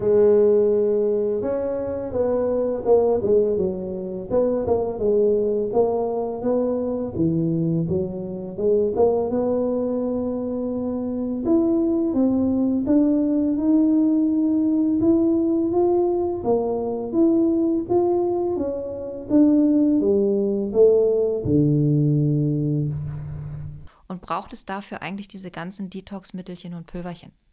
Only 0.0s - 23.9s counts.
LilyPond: \new Staff \with { instrumentName = "tuba" } { \time 4/4 \tempo 4 = 84 gis2 cis'4 b4 | ais8 gis8 fis4 b8 ais8 gis4 | ais4 b4 e4 fis4 | gis8 ais8 b2. |
e'4 c'4 d'4 dis'4~ | dis'4 e'4 f'4 ais4 | e'4 f'4 cis'4 d'4 | g4 a4 d2 | }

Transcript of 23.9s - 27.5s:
und braucht es dafür eigentlich diese ganzen Detox-Mittelchen und Pülverchen,